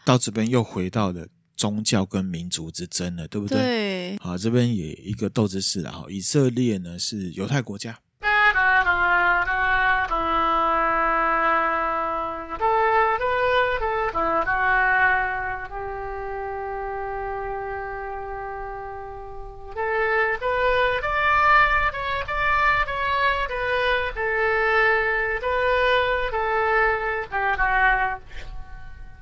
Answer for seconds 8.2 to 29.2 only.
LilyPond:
\new Staff \with { instrumentName = "oboe" } { \time 4/4 \tempo 4 = 96 gis'8 fis'8 f'4 fis'4 e'4~ | e'2. a'4 | b'4 a'8 e'8 fis'2 | g'1~ |
g'2~ g'8 a'4 b'8~ | b'8 d''4. cis''8 d''4 cis''8~ | cis''8 b'4 a'2 b'8~ | b'4 a'4. g'8 fis'4 | }